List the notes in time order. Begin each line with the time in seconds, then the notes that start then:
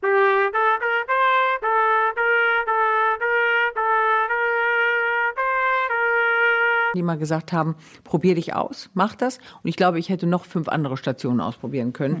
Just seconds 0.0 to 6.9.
0.02 G4
0.53 A4
0.80 A#4
1.08 C5
1.62 A4
2.16 A#4
2.66 A4
3.20 A#4
3.75 A4
4.28 A#4
5.36 C5
5.89 A#4